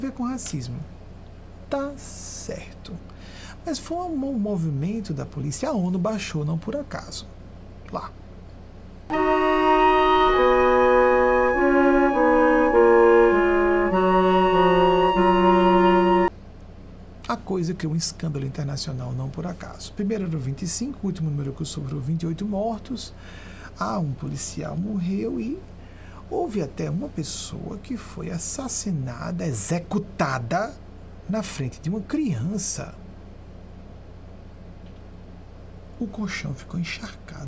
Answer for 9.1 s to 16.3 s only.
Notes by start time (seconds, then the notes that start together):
9.10 D#4 F#4 D#5 A#5
10.32 B3 G#5
11.52 C#4 F4 C#5
12.12 B3 D#4
12.71 A#3 F4
13.31 G#3
13.90 F#3 F#4 A#5
14.51 F3
15.13 F#3 F4